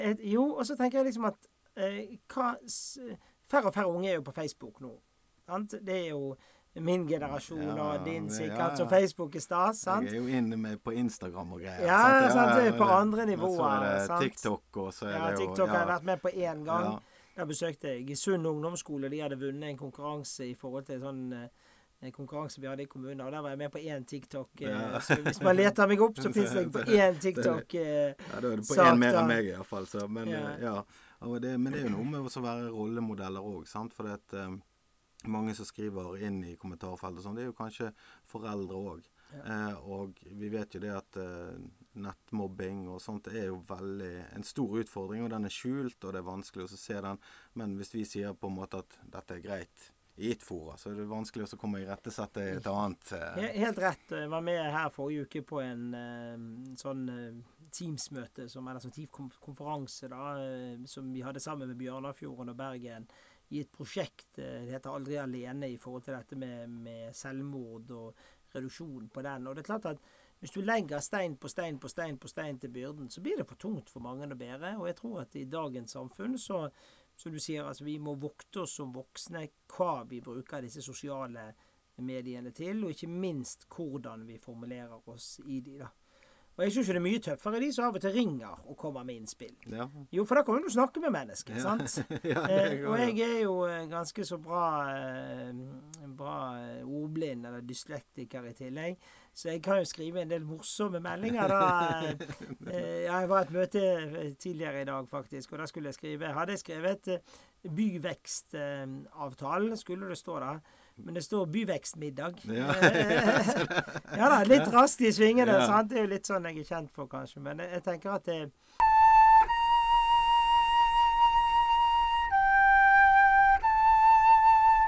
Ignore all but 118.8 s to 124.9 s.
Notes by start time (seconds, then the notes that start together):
118.80 A5
119.47 A#5
122.30 G5
123.62 A5